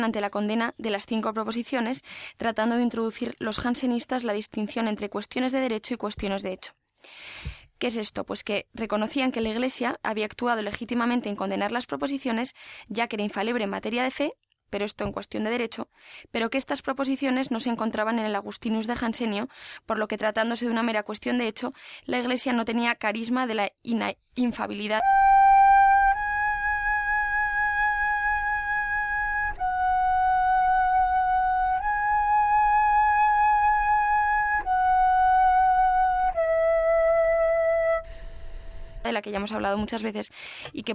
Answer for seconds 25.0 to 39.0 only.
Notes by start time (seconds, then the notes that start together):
25.00 G5
26.13 G#5
29.57 F#5
31.79 G#5
34.63 F#5
36.33 E5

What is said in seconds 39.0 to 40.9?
de la que ya hemos hablado muchas veces y que